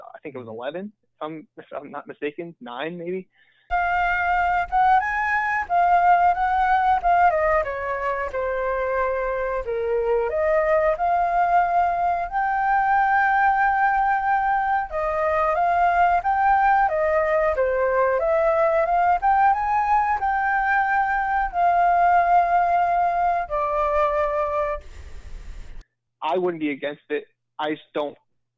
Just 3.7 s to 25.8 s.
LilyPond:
\new Staff \with { instrumentName = "flute" } { \time 4/4 \tempo 4 = 91 f''4. fis''8 gis''4 f''4 | fis''4 f''8 dis''8 cis''4 c''4~ | c''4 ais'4 dis''4 f''4~ | f''4 g''2.~ |
g''4 dis''4 f''4 g''4 | dis''4 c''4 e''4 f''8 g''8 | gis''4 g''2 f''4~ | f''2 d''2 | }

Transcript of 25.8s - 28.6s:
I wouldn't be against it. I just don't.